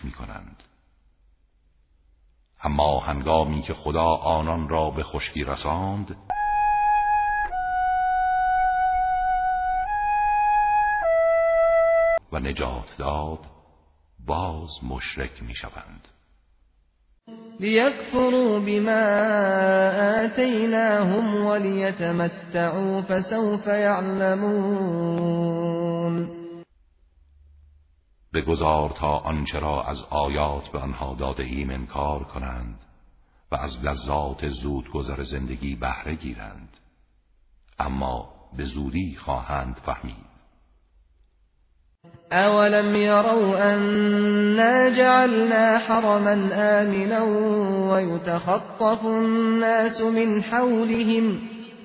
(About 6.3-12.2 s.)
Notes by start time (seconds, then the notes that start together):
6.30 G#5
7.49 F#5
9.85 G#5
11.02 E5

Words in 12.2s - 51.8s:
و نجات داد باز مشرک می‌شوند. ليكفروا بما آتيناهم وليتمتعوا فسوف يعلمون بگذار تا آنچه را از آیات به آنها داده ایم انکار کنند. و از لذات زود گذر زندگی بهره گیرند. اما به زودی خواهند فهمید. اولم يروا أنا جعلنا حرما آمنا ويتخطف الناس من حولهم